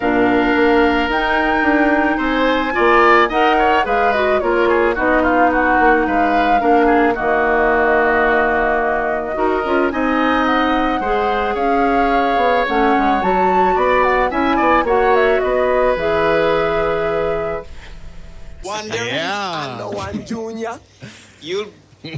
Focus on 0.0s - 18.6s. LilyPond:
<<
  \new Staff \with { instrumentName = "flute" } { \time 4/4 \tempo 4 = 109 f''2 g''2 | gis''2 fis''4 f''8 dis''8 | cis''4 dis''8 f''8 fis''4 f''4~ | f''4 dis''2.~ |
dis''2 gis''4 fis''4~ | fis''4 f''2 fis''4 | a''4 b''8 fis''8 gis''4 fis''8 e''8 | dis''4 e''2. | }
  \new Staff \with { instrumentName = "oboe" } { \time 4/4 ais'1 | c''4 d''4 dis''8 cis''8 b'4 | ais'8 gis'8 fis'8 f'8 fis'4 b'4 | ais'8 gis'8 fis'2.~ |
fis'4 ais'4 dis''2 | c''4 cis''2.~ | cis''4 d''4 e''8 d''8 cis''4 | b'1 | }
  \new Staff \with { instrumentName = "clarinet" } { \time 4/4 d'2 dis'2~ | dis'4 f'4 ais'4 gis'8 fis'8 | f'4 dis'2. | d'4 ais2.~ |
ais4 fis'8 f'8 dis'2 | gis'2. cis'4 | fis'2 e'4 fis'4~ | fis'4 gis'2. | }
  \new Staff \with { instrumentName = "bassoon" } { \time 4/4 ais,4 ais4 dis'4 d'4 | c'4 ais4 dis'4 gis4 | ais4 b4. ais8 gis4 | ais4 dis2.~ |
dis4 dis'8 cis'8 c'2 | gis4 cis'4. b8 a8 gis8 | fis4 b4 cis'8 b8 ais4 | b4 e2. | }
>>